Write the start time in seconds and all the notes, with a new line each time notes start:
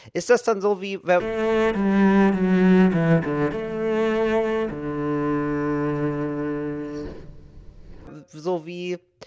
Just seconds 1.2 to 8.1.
1.20 A3
1.74 G3
2.33 F#3
2.93 E3
3.24 D3
3.51 A3
4.70 D3